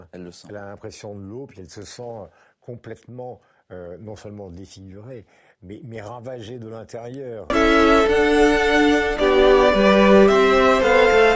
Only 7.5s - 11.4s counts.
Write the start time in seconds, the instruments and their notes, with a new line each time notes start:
7.50 cello C#4, viola E4, violin A4 E5
8.06 cello D4, viola D4, violin F#5
9.18 cello B3, violin G4 D5
9.73 cello G3, viola G4, violin B4
10.27 cello C4, violin C5 E5
10.81 cello B3, viola A4, violin F5
11.11 cello A3